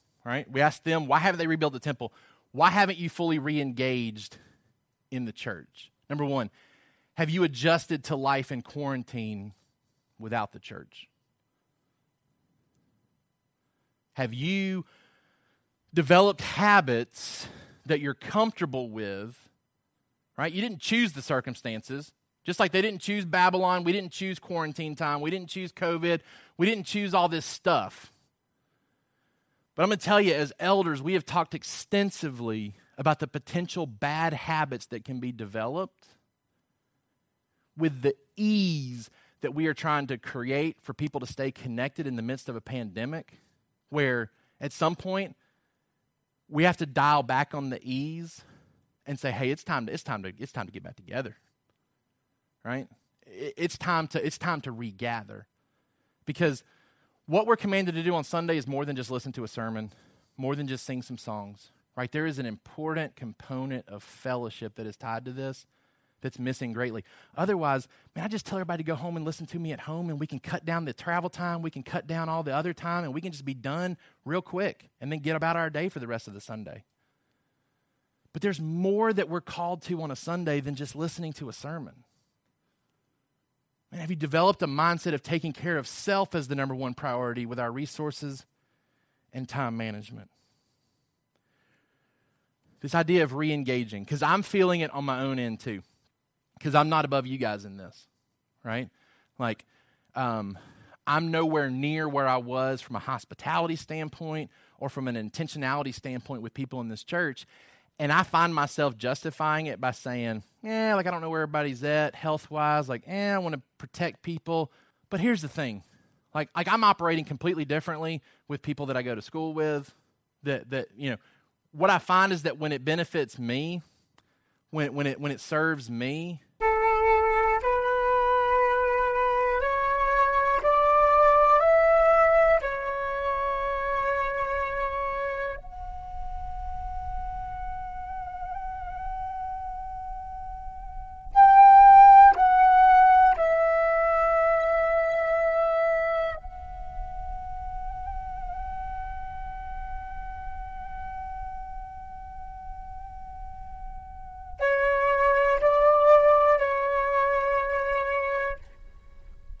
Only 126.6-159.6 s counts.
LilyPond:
\new Staff \with { instrumentName = "flute" } { \time 4/4 \tempo 4 = 60 a'4 b'2 cis''4 | d''4 e''4 cis''2~ | cis''4 fis''2.~ | fis''2~ fis''8. g''4 fis''16~ |
fis''8. e''2. fis''16~ | fis''1~ | fis''1 | cis''4 d''4 cis''2 | }